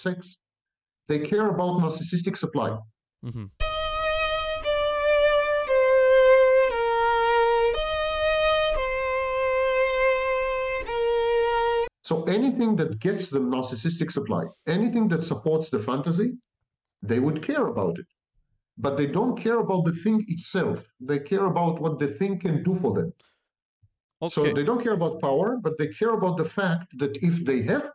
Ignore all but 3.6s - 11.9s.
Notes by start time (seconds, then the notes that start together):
3.60 D#5
4.63 D5
5.67 C5
6.70 A#4
7.74 D#5
8.76 C5
10.86 A#4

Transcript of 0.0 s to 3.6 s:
sex. They care about narcissistic supply. Mm-hmm.